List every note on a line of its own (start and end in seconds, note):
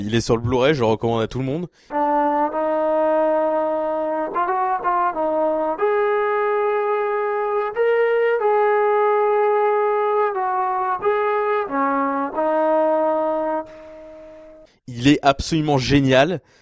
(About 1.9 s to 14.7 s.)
1.90 2.52 D4
2.52 4.31 D#4
4.34 4.47 F4
4.47 4.80 F#4
4.83 5.13 F4
5.13 5.78 D#4
5.78 7.74 G#4
7.75 8.40 A#4
8.40 10.34 G#4
10.34 10.99 F#4
11.01 11.66 G#4
11.67 12.32 C#4
12.35 13.66 D#4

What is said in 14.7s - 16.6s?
Il est absolument génial